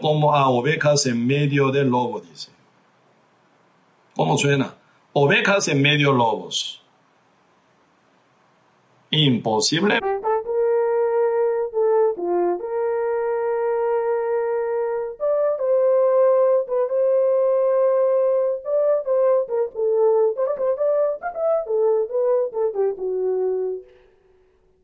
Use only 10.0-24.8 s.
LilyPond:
\new Staff \with { instrumentName = "horn" } { \time 4/4 \tempo 4 = 139 g'8 a'8 ais'2. | a'4 f'4 ais'2~ | ais'1 | d''4 c''2~ c''8 b'8 |
c''1 | d''4 c''4 ais'8 a'4. | c''16 d''16 c''8 d''4 f''16 e''8. a'4 | b'4 a'8 g'8 fis'2 | }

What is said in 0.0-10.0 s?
como a ovejas en medio de lobo, dice. ¿Cómo suena? Ovejas en medio lobos. Imposible